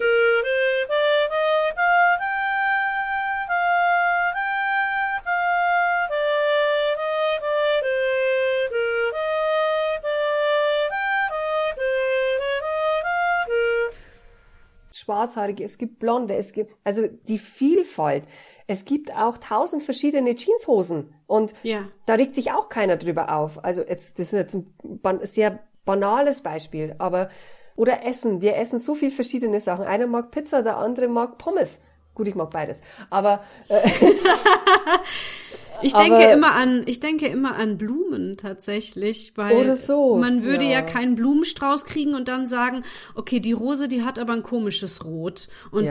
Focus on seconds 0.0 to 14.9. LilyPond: \new Staff \with { instrumentName = "clarinet" } { \time 4/4 \tempo 4 = 138 ais'4 c''4 d''4 dis''4 | f''4 g''2. | f''2 g''2 | f''2 d''2 |
dis''4 d''4 c''2 | ais'4 dis''2 d''4~ | d''4 g''4 dis''4 c''4~ | c''8 cis''8 dis''4 f''4 ais'4 | }